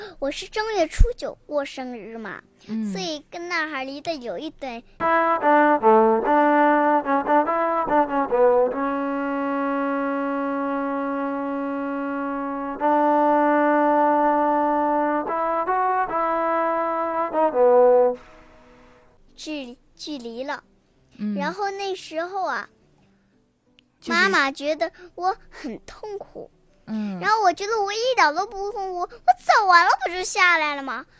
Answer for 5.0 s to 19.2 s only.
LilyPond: \new Staff \with { instrumentName = "trombone" } { \time 4/4 \tempo 4 = 146 e'4 d'4 a4 d'4~ | d'4 cis'8 d'8 e'4 d'8 cis'8 | b4 cis'2.~ | cis'1~ |
cis'2. d'4~ | d'1~ | d'4 e'4 fis'4 e'4~ | e'2 dis'8 b4. | }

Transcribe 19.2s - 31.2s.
距距离了。嗯然后那时候啊，就是妈妈觉得我很痛苦，嗯，然后我觉得我一点都不痛苦，我走完了不就下来了吗？